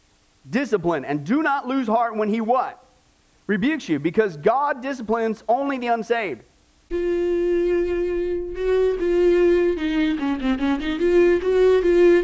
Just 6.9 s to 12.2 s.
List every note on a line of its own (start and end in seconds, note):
6.91 8.55 F4
8.55 8.96 F#4
8.99 9.77 F4
9.77 10.18 D#4
10.18 10.39 C#4
10.41 10.59 C4
10.59 10.79 C#4
10.80 10.99 D#4
10.99 11.40 F4
11.41 11.82 F#4
11.82 12.23 F4